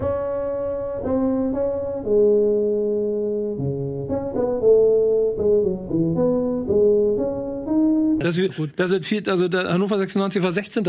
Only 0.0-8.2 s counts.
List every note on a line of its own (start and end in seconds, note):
0.00 1.02 C#4
1.04 1.53 C4
1.53 2.04 C#4
2.04 3.58 G#3
3.58 4.08 C#3
4.08 4.34 C#4
4.35 4.60 B3
4.60 5.37 A3
5.38 5.63 G#3
5.63 5.88 F#3
5.89 6.15 E3
6.15 6.66 B3
6.67 7.17 G#3
7.17 7.66 C#4
7.66 8.17 D#4